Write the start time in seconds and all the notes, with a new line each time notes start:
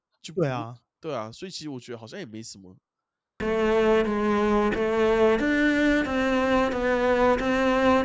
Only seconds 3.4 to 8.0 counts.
3.40 A3
4.05 G#3
4.74 A3
5.39 D4
6.05 C4
6.72 B3
7.39 C4